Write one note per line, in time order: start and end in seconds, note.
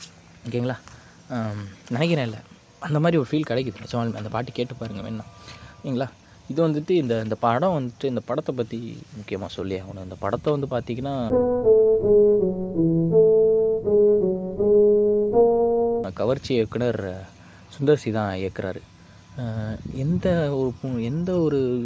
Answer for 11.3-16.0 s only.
11.30 11.63 B3
11.63 12.00 A3
12.02 12.39 G#3
12.39 12.74 F#3
12.74 13.10 E3
13.10 13.83 A3
13.85 14.20 G#3
14.20 14.56 F#3
14.58 15.31 G#3
15.32 16.04 A#3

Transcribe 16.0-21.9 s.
கவர்ச்சி இயக்குனர் சுந்தர்சி தான் இயக்குறாரு. எந்த ஒரு எந்த ஒரு